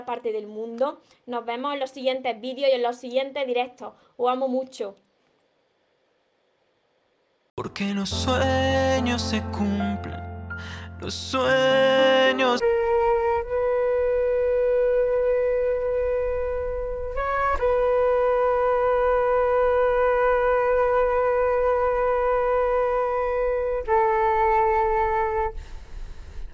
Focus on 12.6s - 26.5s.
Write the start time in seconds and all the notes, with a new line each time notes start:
12.60 A#4
13.42 B4
17.15 C#5
17.58 B4
23.87 A4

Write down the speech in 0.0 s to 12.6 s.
parte del mundo. Nos vemos en los siguientes vídeos y en los siguientes directos. Os amo mucho. Porque los sueños se cumplen, los sueños